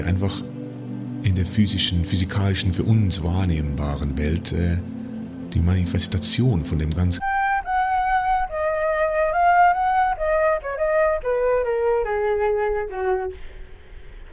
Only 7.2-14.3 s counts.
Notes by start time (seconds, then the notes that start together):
7.20 G5
7.64 F#5
8.49 D#5
9.32 F5
9.73 F#5
10.17 D#5
10.62 C#5
10.77 D#5
11.23 B4
11.64 A#4
12.04 G#4
12.89 F#4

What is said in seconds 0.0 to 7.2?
einfach in der physischen, physikalischen, für uns wahrnehmbaren Welt äh, die Manifestation von dem ganz